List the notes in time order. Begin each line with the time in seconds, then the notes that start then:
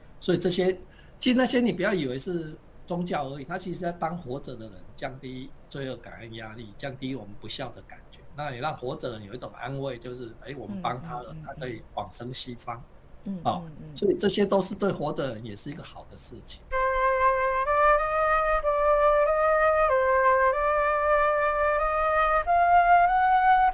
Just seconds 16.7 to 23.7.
16.71 C5
17.65 D5
17.97 D#5
18.62 D5
19.25 D#5
19.89 C5
20.52 D5
21.78 D#5
22.46 F5
23.07 F#5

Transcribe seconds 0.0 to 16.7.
所以这些，其实那些你不要以为是宗教而已，它其实在帮活着的人降低罪恶感和压力，降低我们不孝的感觉。那也让活着人有一种安慰，就是哎、欸，我们帮他了，他可以往生西方，嗯，哦，所以这些都是对活的人也是一个好的事情。